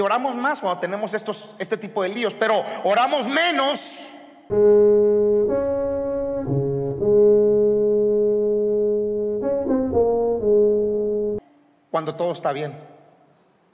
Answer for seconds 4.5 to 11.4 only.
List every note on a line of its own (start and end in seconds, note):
4.50 5.48 G#3
5.48 6.46 C#4
6.46 6.96 C#3
6.99 9.41 G#3
9.41 9.66 C#4
9.68 9.92 C4
9.92 10.40 A#3
10.40 11.38 G#3